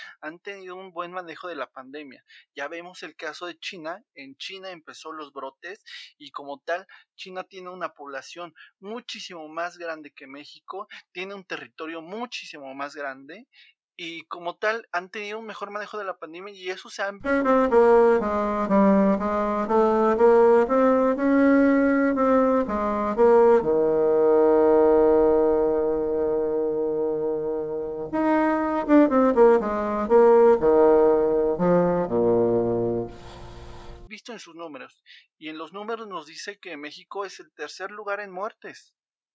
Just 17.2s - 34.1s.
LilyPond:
\new Staff \with { instrumentName = "bassoon" } { \time 4/4 \tempo 4 = 121 cis'8 c'8 ais4 gis4 g4 | gis4 a4 ais4 c'4 | cis'2 c'4 gis4 | ais4 dis2.~ |
dis1~ | dis2 dis'4. d'8 | c'8 ais8 gis4 ais4 dis4~ | dis4 f4 ais,2 | }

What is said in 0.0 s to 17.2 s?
han tenido un buen manejo de la pandemia. Ya vemos el caso de China. En China empezó los brotes y como tal, China tiene una población muchísimo más grande que México, tiene un territorio muchísimo más grande y como tal han tenido un mejor manejo de la pandemia y eso se han